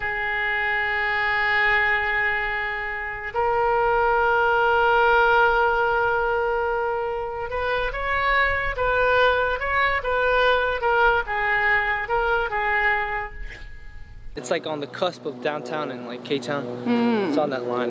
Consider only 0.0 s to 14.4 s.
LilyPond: \new Staff \with { instrumentName = "oboe" } { \time 4/4 \tempo 4 = 144 gis'1~ | gis'1 | ais'1~ | ais'1~ |
ais'2 b'4 cis''4~ | cis''4 b'2 cis''4 | b'2 ais'4 gis'4~ | gis'4 ais'4 gis'2 | }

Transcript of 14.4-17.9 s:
It's like on the cusp of downtown and like K Town. It's on that line.